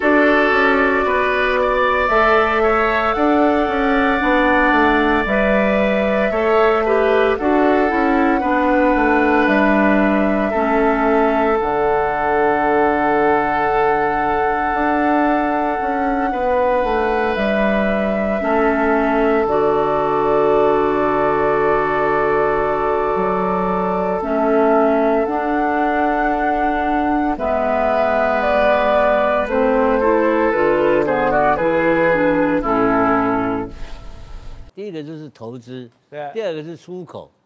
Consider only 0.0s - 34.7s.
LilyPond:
<<
  \new Staff \with { instrumentName = "flute" } { \time 4/4 \tempo 4 = 57 d''2 e''4 fis''4~ | fis''4 e''2 fis''4~ | fis''4 e''2 fis''4~ | fis''1~ |
fis''8 e''2 d''4.~ | d''2. e''4 | fis''2 e''4 d''4 | c''4 b'8 c''16 d''16 b'4 a'4 | }
  \new Staff \with { instrumentName = "oboe" } { \time 4/4 a'4 b'8 d''4 cis''8 d''4~ | d''2 cis''8 b'8 a'4 | b'2 a'2~ | a'2.~ a'8 b'8~ |
b'4. a'2~ a'8~ | a'1~ | a'2 b'2~ | b'8 a'4 gis'16 fis'16 gis'4 e'4 | }
  \new Staff \with { instrumentName = "clarinet" } { \time 4/4 fis'2 a'2 | d'4 b'4 a'8 g'8 fis'8 e'8 | d'2 cis'4 d'4~ | d'1~ |
d'4. cis'4 fis'4.~ | fis'2. cis'4 | d'2 b2 | c'8 e'8 f'8 b8 e'8 d'8 cis'4 | }
  \new Staff \with { instrumentName = "bassoon" } { \time 4/4 d'8 cis'8 b4 a4 d'8 cis'8 | b8 a8 g4 a4 d'8 cis'8 | b8 a8 g4 a4 d4~ | d2 d'4 cis'8 b8 |
a8 g4 a4 d4.~ | d2 fis4 a4 | d'2 gis2 | a4 d4 e4 a,4 | }
>>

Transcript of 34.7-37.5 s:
第一个就是投资，对。第二个是出口，